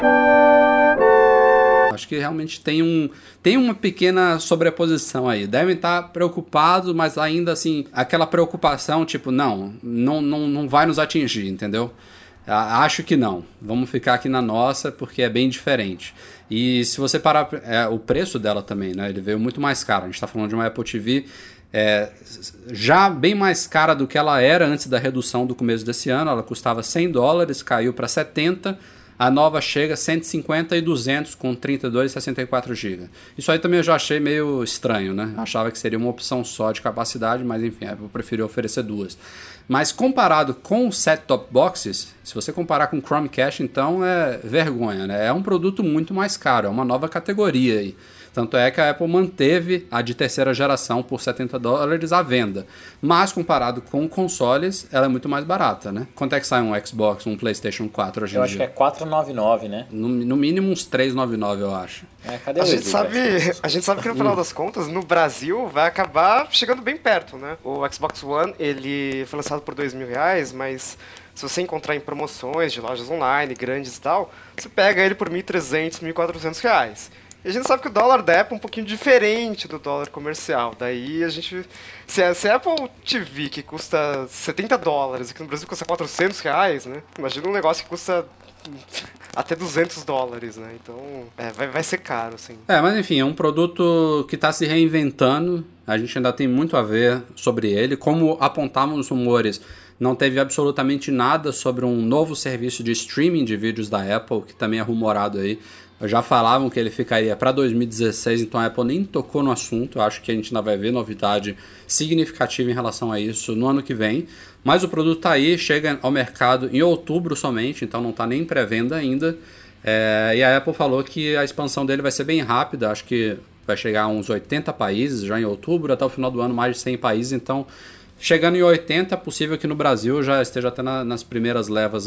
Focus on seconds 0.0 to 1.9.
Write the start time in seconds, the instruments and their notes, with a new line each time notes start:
0.00 tuba B3, trombone D4, horn D5, trumpet G5
0.95 tuba A3, trombone F#4, horn C5, trumpet A5